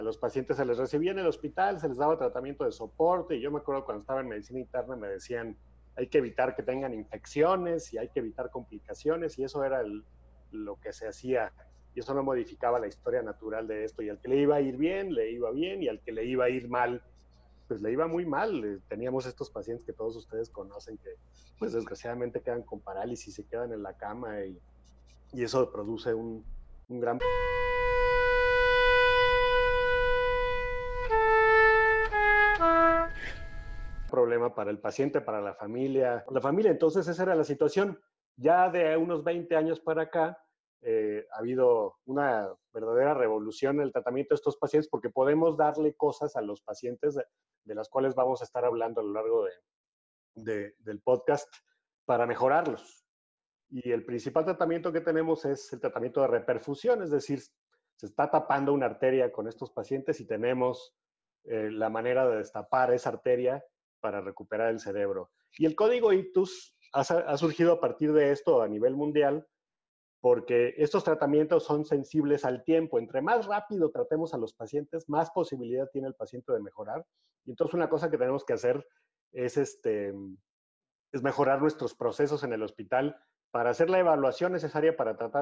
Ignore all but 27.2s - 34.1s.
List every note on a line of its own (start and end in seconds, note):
27.20 31.09 B4
31.09 32.08 A4
32.11 32.58 G#4
32.58 33.07 E4